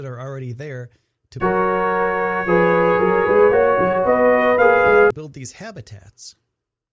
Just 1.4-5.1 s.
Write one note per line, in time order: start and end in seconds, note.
1.40 2.45 F#3
1.40 2.47 F#4
1.40 2.47 A#4
1.40 4.04 C#5
2.45 2.99 F3
2.45 3.51 G#4
2.45 2.99 B4
2.99 3.26 F#3
2.99 3.25 A#4
3.25 3.51 G#3
3.25 3.52 B4
3.51 3.77 A#3
3.51 4.57 F#4
3.51 4.05 C#5
3.79 4.05 F#3
4.05 4.57 B3
4.05 5.10 B4
4.05 4.57 D#5
4.57 4.84 A#3
4.57 5.10 G#4
4.57 5.10 F5
4.85 5.10 G#3